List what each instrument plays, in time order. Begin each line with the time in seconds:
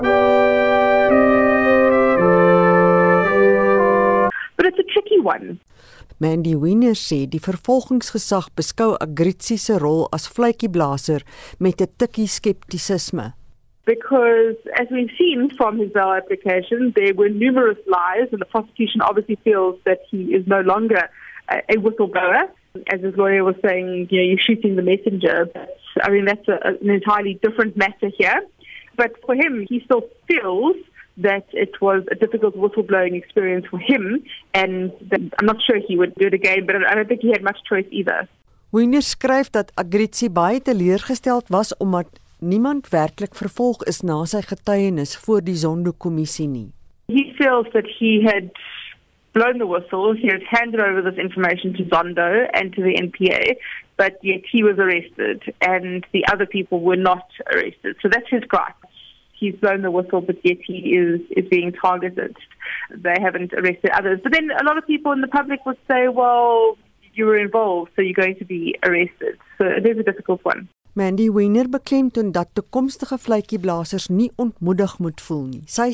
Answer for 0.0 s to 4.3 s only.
0.00 tuba B3, trombone G4, horn D5, trumpet G5
1.08 tuba C4, trumpet D#5
1.63 horn C5
1.90 trumpet E5
2.17 tuba F3, trombone A4, trumpet D5
3.23 tuba G3, trombone G4, horn B4
3.78 trombone F4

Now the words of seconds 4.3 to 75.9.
but it's a tricky one. Mandy Wiener sê die vervolgingsgesag beskou Agritzi se rol as vletjieblaser met 'n tikkie skeptisisme. Because as we've seen from his bail application, there were numerous lies, and the prosecution obviously feels that he is no longer a, a whistleblower. As his lawyer was saying, you know, you're shooting the messenger. But, I mean, that's a, an entirely different matter here. But for him, he still feels that it was a difficult whistleblowing experience for him, and I'm not sure he would do it again, but I don't think he had much choice either. Wiener skryf dat Agritzi baie teleurgesteld was omdat niemand werklik vervolg is na sy getuienis voor die Zondo-kommissie nie. He feels that he had blown the whistle, he had handed over this information to Zondo and to the NPA, but yet he was arrested and the other people were not arrested. So that's his gripe. He's blown the whistle, but yet he is, is being targeted. They haven't arrested others. But then a lot of people in the public would say, well, you were involved, so you're going to be arrested. So it is a difficult one. Mandy Weiner beklemtoon dat toekomstige vletjieblassers nie ontmoedig moet voel nie. Sy